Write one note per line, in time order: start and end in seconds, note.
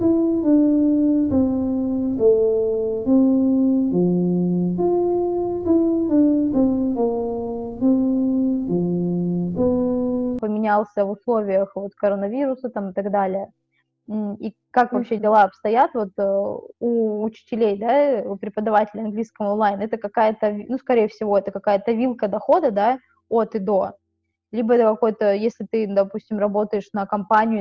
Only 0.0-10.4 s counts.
0.00 0.43 E4
0.43 1.30 D4
1.30 2.17 C4
2.19 3.06 A3
3.06 3.91 C4
3.91 4.77 F3
4.77 5.64 F4
5.65 6.08 E4
6.08 6.52 D4
6.53 6.95 C4
6.95 7.81 A#3
7.81 8.68 C4
8.68 9.55 F3
9.57 10.39 B3